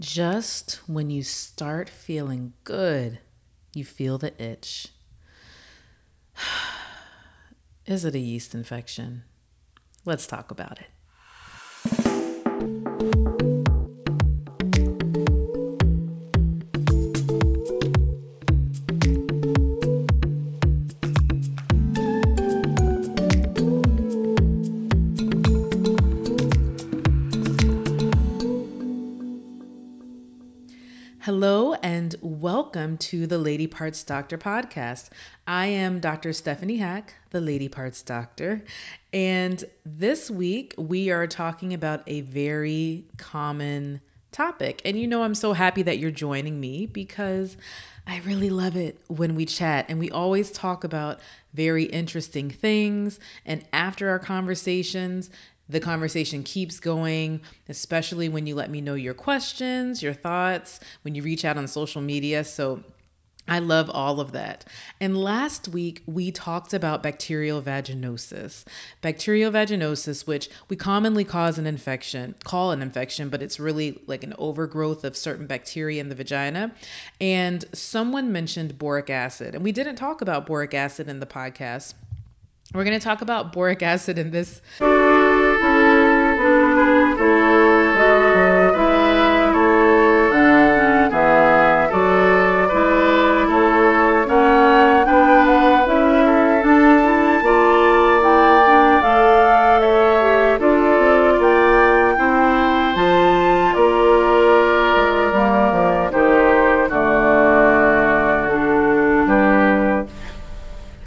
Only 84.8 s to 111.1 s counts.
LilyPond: <<
  \new Staff \with { instrumentName = "flute" } { \time 4/4 \tempo 4 = 76 d''4 a'4 b'4 cis''4 | dis''4 e''4 cis''4 fis''4 | e''4 d''2 cis''4 | fis''4 g''8 fis''8 e''4 a''4~ |
a''4 g''4 f''4 e''4 | d''4 g''2 a''4 | d''2. c''4 | d''2 a'4 b'4 | }
  \new Staff \with { instrumentName = "oboe" } { \time 4/4 a'2~ a'8 gis'8 a'4~ | a'4 b'4 a'2 | gis'4 a'4 b'4 a'4 | cis''4 b'4. a'4. |
d''2. cis''4 | a'4 d''4 c''2 | ais'2. g'4 | fis'2. g'4 | }
  \new Staff \with { instrumentName = "clarinet" } { \time 4/4 fis'4 e'4 d'4 e'4 | fis'4 e'2 d'8 cis'8 | b4 fis'4 e'2 | cis'4 d'4 e'4 d'8 e'8 |
f'4 e'8 d'8 a'4. g'8 | f'2 e'4 f'4~ | f'2 ais4 dis'4 | a2 d'2 | }
  \new Staff \with { instrumentName = "bassoon" } { \time 4/4 d'4 cis'4 b4 a4 | gis8 fis8 gis4 a4 d4 | e4 fis4 gis4 a4 | ais4 b4 cis'4 d'4 |
ais2 a2 | d'8 c'8 ais4 c'4 f4 | ais4. gis8 g8 f8 dis4 | d2. g4 | }
>>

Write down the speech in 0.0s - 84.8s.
Just when you start feeling good, you feel the itch. Is it a yeast infection? Let's talk about it. To the Lady Parts Doctor podcast. I am Dr. Stephanie Hack, the Lady Parts Doctor, and this week we are talking about a very common topic. And you know, I'm so happy that you're joining me because I really love it when we chat and we always talk about very interesting things. And after our conversations, the conversation keeps going, especially when you let me know your questions, your thoughts, when you reach out on social media. So I love all of that. And last week, we talked about bacterial vaginosis. Bacterial vaginosis, which we commonly cause an infection, call an infection, but it's really like an overgrowth of certain bacteria in the vagina. And someone mentioned boric acid, and we didn't talk about boric acid in the podcast. We're going to talk about boric acid in this